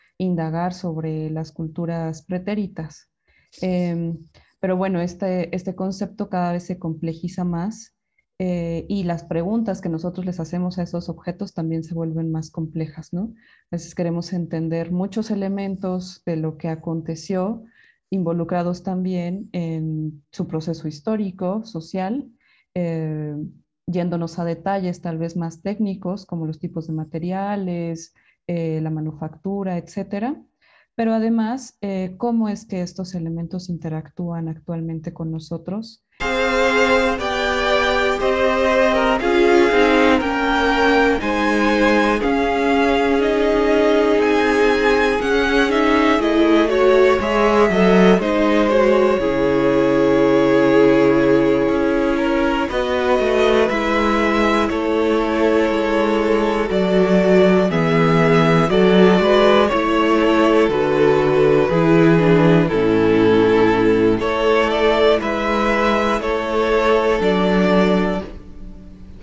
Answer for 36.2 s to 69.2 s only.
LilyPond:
<<
  \new Staff \with { instrumentName = "violin" } { \time 4/4 \tempo 4 = 60 f''4 g''4 dis''4 f''4 | g''4 gis''4 f''4 dis''4 | gis''4 fis''8 e''8 dis''8 cis''8 e''4 | dis''8 cis''2.~ cis''8~ |
cis''8 dis''4 e''4 cis''4.~ | cis''8 d''4 e''4 d''4 cis''8~ | cis''8 b'2 a'4. | cis''8 d''8 e''4 cis''4 d''4 | }
  \new Staff \with { instrumentName = "violin" } { \time 4/4 c''4 d''4 c''8. ais'16 gis'4 | ais'4 c''4 gis'2~ | gis'2~ gis'8 cis''4 dis''8 | c''4 gis'2. |
ais'8 b'2 a'4.~ | a'4. gis'4 a'8 b'8 cis''8 | a'4. gis'4 e'4. | a'4 b'4 a'2 | }
  \new Staff \with { instrumentName = "viola" } { \time 4/4 gis'4 g'2 f'8 dis'8 | cis'4 dis'4 cis'4 dis'4~ | dis'4 cis'8 dis'8 e'8 fis'8 gis'8 a'8 | dis'8 fis'8 e'2.~ |
e'8 fis'4 e'2~ e'8~ | e'8 fis'4 b4 fis'4 e'8~ | e'8 fis'4 e'8 d'8 cis'4. | e'2. d'4 | }
  \new Staff \with { instrumentName = "cello" } { \time 4/4 c'4 b4 c'4 cis'8 c'8 | ais4 gis4 cis'2 | c'4 cis'4 a4 gis8 fis8 | gis4 cis2~ cis8 cis'8~ |
cis'8 b8 a8 gis4 a4 gis8~ | gis8 fis4 e4 fis8 gis8 a8~ | a8 d4 e4 a,4. | a4 gis4 a4 fis4 | }
>>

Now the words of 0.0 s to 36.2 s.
indagar sobre las culturas pretéritas. Em, pero bueno, este, este concepto cada vez se complejiza más eh, y las preguntas que nosotros les hacemos a esos objetos también se vuelven más complejas, ¿no? A veces queremos entender muchos elementos de lo que aconteció, involucrados también en su proceso histórico, social, eh, yéndonos a detalles tal vez más técnicos, como los tipos de materiales, eh, la manufactura, etcétera. Pero además, eh, cómo es que estos elementos interactúan actualmente con nosotros